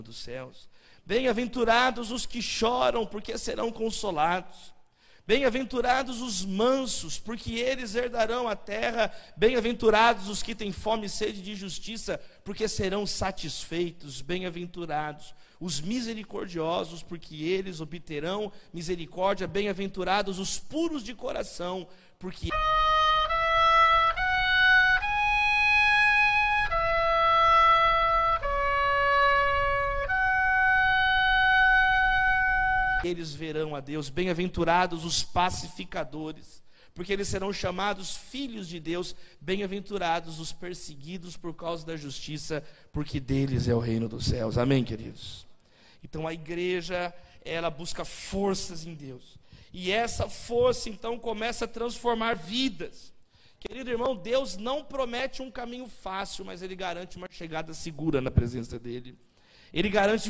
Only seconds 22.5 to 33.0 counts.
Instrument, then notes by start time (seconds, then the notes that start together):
oboe
22.50 D#5
23.28 E5
24.16 F#5
25.00 G#5
26.70 E5
28.41 C#5
30.08 F#5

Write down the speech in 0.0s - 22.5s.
dos céus. Bem-aventurados os que choram, porque serão consolados. Bem-aventurados os mansos, porque eles herdarão a terra. Bem-aventurados os que têm fome e sede de justiça, porque serão satisfeitos. Bem-aventurados os misericordiosos, porque eles obterão misericórdia. Bem-aventurados os puros de coração, porque